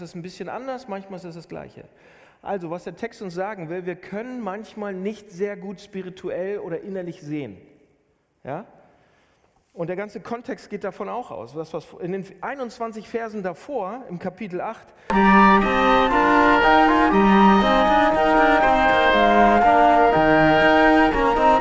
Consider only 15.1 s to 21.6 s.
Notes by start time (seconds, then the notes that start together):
15.10 G3 G4 D5 A#5
15.60 C4 D#5 A5
16.09 D4 F4 A#4
16.62 D#4 G5
16.87 F4 G#5
17.09 G3 G4 D#5 A#5
17.60 C4 D#4 G#5
17.88 D4
18.14 D#4 A#4 G5
18.37 D4
18.61 C4 C5
18.90 A#3
19.12 G#3 F5
19.62 A#3 D4 A#4
20.11 D#3 D#4 G5
20.61 D#4
21.13 A#3 C#4 A#5
21.35 C4 D#4